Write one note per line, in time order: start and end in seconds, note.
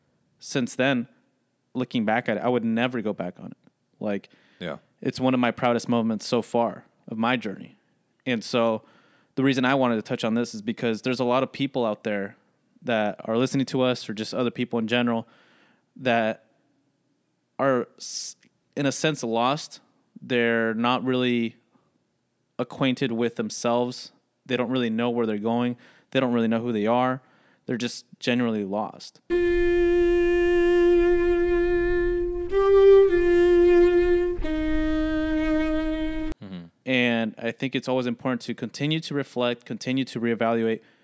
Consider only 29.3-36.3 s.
29.30 32.47 F4
32.51 33.09 G4
33.09 34.37 F4
34.43 36.32 D#4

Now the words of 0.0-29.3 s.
since then, looking back at it, I would never go back on it. Like, Yeah. it's one of my proudest moments so far of my journey. And so the reason I wanted to touch on this is because there's a lot of people out there that are listening to us or just other people in general that are in a sense lost. They're not really acquainted with themselves. They don't really know where they're going. They don't really know who they are. They're just generally lost.